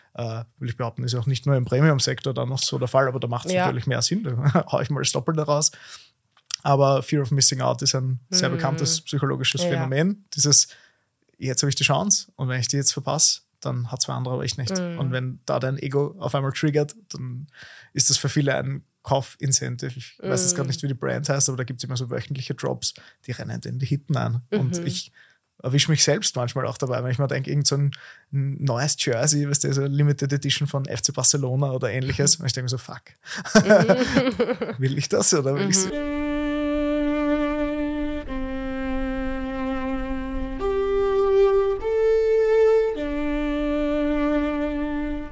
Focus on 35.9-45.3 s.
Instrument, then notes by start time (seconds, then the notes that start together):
viola
35.90 D4
38.26 C4
40.60 G4
41.80 A4
42.95 D4